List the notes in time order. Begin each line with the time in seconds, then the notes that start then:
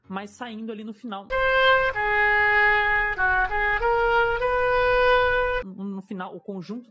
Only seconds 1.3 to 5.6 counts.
1.30 C5
1.94 G#4
3.16 F#4
3.49 G#4
3.80 A#4
4.40 B4